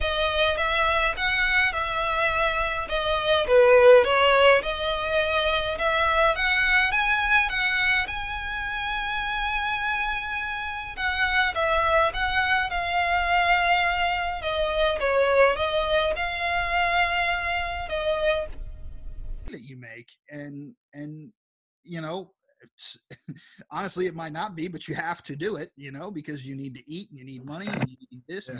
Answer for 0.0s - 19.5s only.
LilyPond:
\new Staff \with { instrumentName = "violin" } { \time 4/4 \tempo 4 = 104 dis''4 e''4 fis''4 e''4~ | e''4 dis''4 b'4 cis''4 | dis''2 e''4 fis''4 | gis''4 fis''4 gis''2~ |
gis''2. fis''4 | e''4 fis''4 f''2~ | f''4 dis''4 cis''4 dis''4 | f''2. dis''4 | }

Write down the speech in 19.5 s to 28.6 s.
that you make? And and you know, it's, honestly, it might not be, but you have to do it, you know, because you need to eat and you need money and you need this and